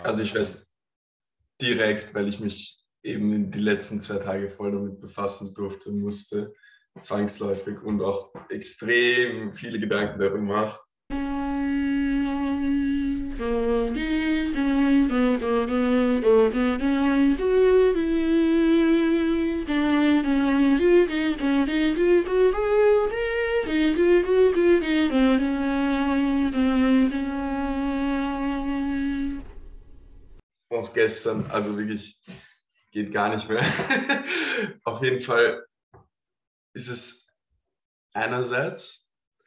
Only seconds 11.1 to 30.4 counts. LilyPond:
\new Staff \with { instrumentName = "viola" } { \time 4/4 \tempo 4 = 105 cis'1 | ais4 dis'4 cis'4 b8 ais8 | b4 a8 b8 cis'4 fis'4 | e'2. d'4 |
cis'4 f'8 dis'8 cis'8 dis'8 f'8 fis'8 | gis'4 ais'4 dis'8 f'8 fis'8 f'8 | dis'8 c'8 cis'2 c'4 | cis'1 | }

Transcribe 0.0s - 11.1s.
Also ich weiß direkt, weil ich mich eben in die letzten zwei Tage voll damit befassen durfte und musste, zwangsläufig und auch extrem viele Gedanken darüber mache.